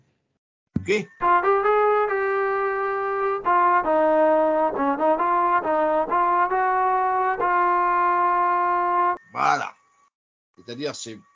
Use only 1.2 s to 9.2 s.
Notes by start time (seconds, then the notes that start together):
1.21 F4
1.43 G4
1.63 G#4
2.08 G4
3.45 F4
3.84 D#4
4.76 C#4
4.98 D#4
5.18 F4
5.63 D#4
6.09 F4
6.50 F#4
7.40 F4